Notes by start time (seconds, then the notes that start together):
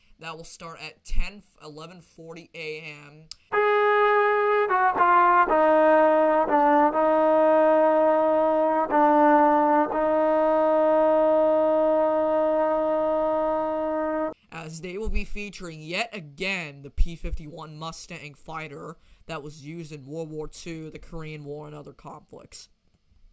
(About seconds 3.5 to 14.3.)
3.52 G#4
4.69 F#4
4.98 F4
5.49 D#4
6.48 D4
6.92 D#4
8.90 D4
9.92 D#4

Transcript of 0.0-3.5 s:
That will start at 10 11:40 a.m.